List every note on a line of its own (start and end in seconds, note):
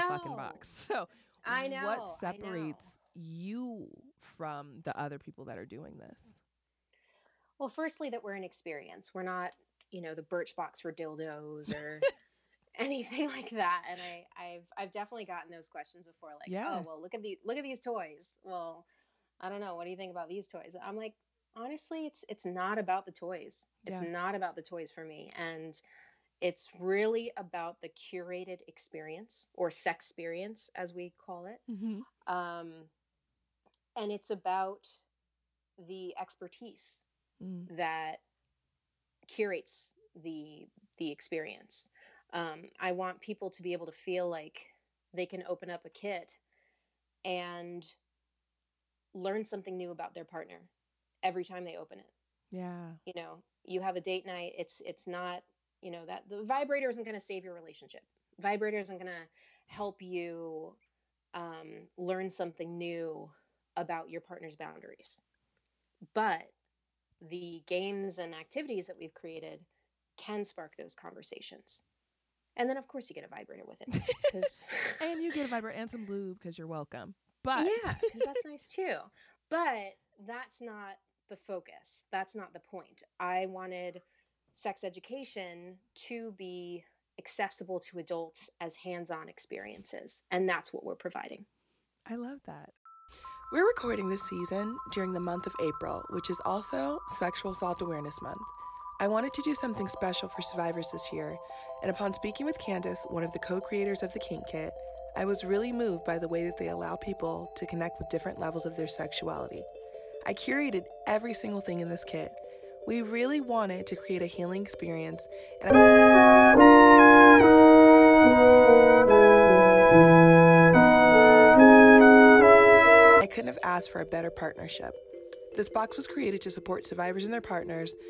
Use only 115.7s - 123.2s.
115.70 116.53 C4
115.70 116.13 G#4
115.70 116.53 D#5
115.70 116.56 G#5
116.13 116.55 F#4
116.53 117.38 D4
116.53 117.40 F4
116.53 118.20 A#4
116.53 116.98 A#5
116.98 117.39 G#5
117.39 118.23 D#4
117.39 119.06 D#4
117.39 119.06 F#5
118.23 118.65 B3
118.23 121.11 B4
118.65 119.06 A#3
119.06 119.46 G#3
119.06 120.73 E4
119.06 120.73 G#5
119.46 119.88 F#3
119.91 120.73 E3
120.73 121.55 B3
120.73 122.39 D#4
120.73 121.56 F#5
121.11 121.53 A4
121.55 122.38 C4
121.55 122.82 G#4
121.55 121.99 G#5
122.00 122.41 F#5
122.38 123.21 C#4
122.38 123.21 E4
122.38 123.21 E5
122.84 123.21 A#4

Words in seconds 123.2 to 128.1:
I couldn't have asked for a better partnership. This box was created to support survivors and their partners